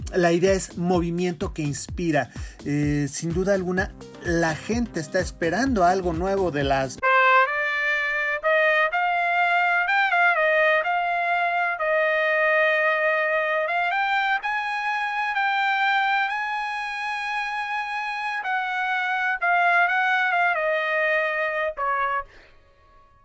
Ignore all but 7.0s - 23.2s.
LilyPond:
\new Staff \with { instrumentName = "trumpet" } { \time 4/4 \tempo 4 = 126 c''4 d''2 dis''4 | f''2 g''8 f''8 dis''4 | f''2 dis''2~ | dis''2 f''8 g''4 gis''8~ |
gis''4. g''2 gis''8~ | gis''1 | fis''2 f''4 fis''4 | f''8 dis''2~ dis''8 cis''4 | }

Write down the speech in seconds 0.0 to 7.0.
la idea es movimiento que inspira. Eh, sin duda alguna, la gente está esperando algo nuevo de las